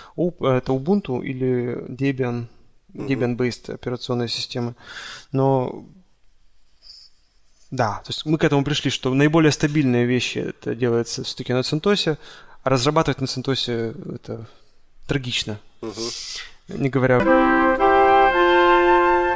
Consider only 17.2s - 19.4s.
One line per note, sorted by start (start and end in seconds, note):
17.20 17.77 C4
17.20 17.74 E4
17.20 17.78 G4
17.20 17.77 C5
17.77 18.30 E4
17.77 18.31 G4
17.77 19.35 C5
17.77 18.32 G5
18.30 19.35 F4
18.30 19.35 A5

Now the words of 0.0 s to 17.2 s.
это Ubuntu или Debian, Debian-based операционная система. Но да, то есть мы к этому пришли, что наиболее стабильные вещи это делается все-таки на CentOS, а разрабатывать на CentOS это трагично. Угу. Не говоря,